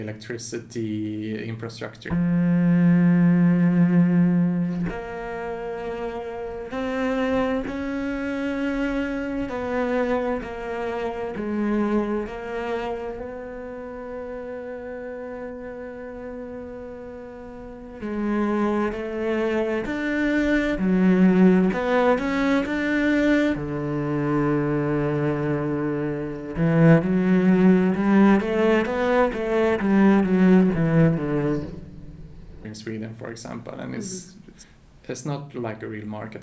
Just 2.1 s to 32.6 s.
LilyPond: \new Staff \with { instrumentName = "cello" } { \time 4/4 \tempo 4 = 65 f2. ais4~ | ais4 c'4 cis'2 | b4 ais4 gis4 ais4 | b1~ |
b4~ b16 gis4 a4 d'8.~ | d'16 fis4 b8 cis'8 d'4 d8.~ | d2~ d8 e8 fis4 | g8 a8 b8 a8 g8 fis8 e8 d8 | }